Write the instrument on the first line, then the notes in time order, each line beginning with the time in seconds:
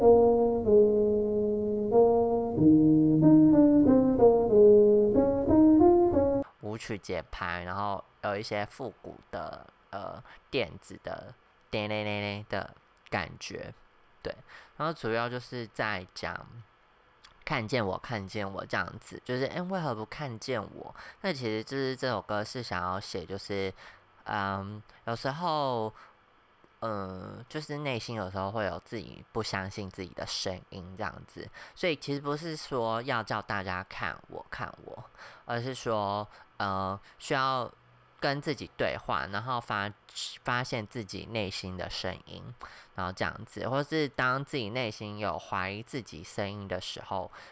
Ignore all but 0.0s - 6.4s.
tuba
0.00 A#3
0.64 G#3
1.91 A#3
2.57 D#3
3.22 D#4
3.52 D4
3.86 C4
4.18 A#3
4.48 G#3
5.14 C#4
5.48 D#4
5.79 F4
6.12 C#4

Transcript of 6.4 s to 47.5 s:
舞曲节拍，然后有一些复古的呃电子的叮铃铃铃的感觉，对。然后主要就是在讲看见我，看见我这样子，就是哎，为何不看见我？那其实就是这首歌是想要写，就是嗯，有时候，嗯，就是内心有时候会有自己不相信自己的声音这样子，所以其实不是说要叫大家看我看我，而是说，呃，需要跟自己对话，然后发发现自己内心的声音。然后这样子，或是当自己内心有怀疑自己声音的时候，